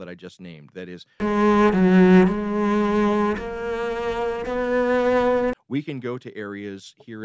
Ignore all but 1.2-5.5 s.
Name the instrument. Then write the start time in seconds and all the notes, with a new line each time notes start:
cello
1.20 G#3
1.73 F#3
2.27 G#3
3.37 A#3
4.45 B3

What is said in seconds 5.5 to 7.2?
we can go to areas here